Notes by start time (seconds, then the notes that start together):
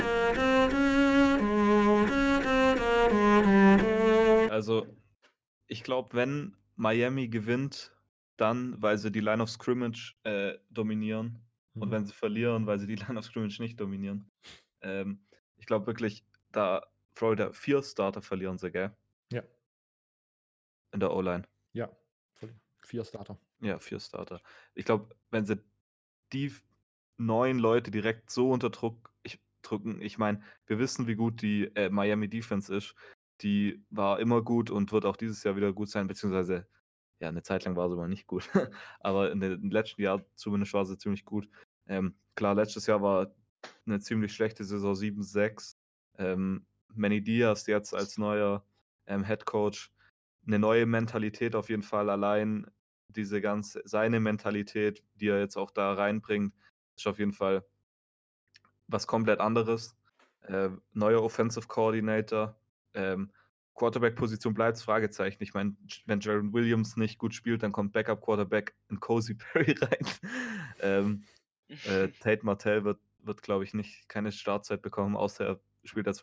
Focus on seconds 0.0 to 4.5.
0.00 A#3
0.35 C4
0.71 C#4
1.39 G#3
2.08 C#4
2.44 C4
2.77 A#3
3.10 G#3
3.44 G3
3.81 A3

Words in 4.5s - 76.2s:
Also, ich glaube, wenn Miami gewinnt, dann, weil sie die Line of Scrimmage äh, dominieren. Mhm. Und wenn sie verlieren, weil sie die Line of Scrimmage nicht dominieren. Ähm, ich glaube wirklich, da Florida vier Starter verlieren sie, gell? Ja. In der O-Line. Ja, vier Starter. Ja, vier Starter. Ich glaube, wenn sie die neun Leute direkt so unter Druck ich, drücken, ich meine, wir wissen, wie gut die äh, Miami Defense ist. Die war immer gut und wird auch dieses Jahr wieder gut sein, beziehungsweise ja, eine Zeit lang war sie mal nicht gut. Aber in den letzten Jahren zumindest war sie ziemlich gut. Ähm, klar, letztes Jahr war eine ziemlich schlechte Saison 7-6. Ähm, Manny Diaz jetzt als neuer ähm, Head Coach. Eine neue Mentalität auf jeden Fall. Allein diese ganze, seine Mentalität, die er jetzt auch da reinbringt, ist auf jeden Fall was komplett anderes. Äh, neuer Offensive Coordinator. Ähm, Quarterback-Position bleibt Fragezeichen. Ich meine, wenn Jaron Williams nicht gut spielt, dann kommt Backup-Quarterback in Cozy Perry rein. ähm, äh, Tate Martell wird, wird glaube ich, nicht keine Startzeit bekommen, außer er spielt als